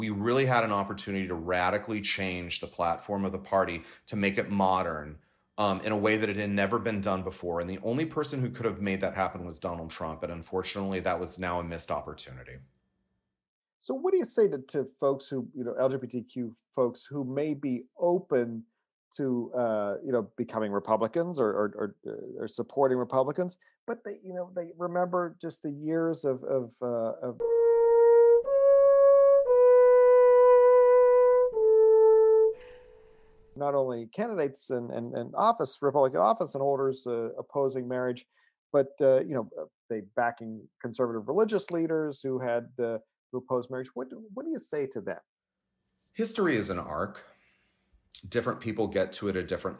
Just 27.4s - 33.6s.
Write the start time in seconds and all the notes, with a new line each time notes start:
27.40 A#4
28.44 C#5
29.45 B4
31.52 A4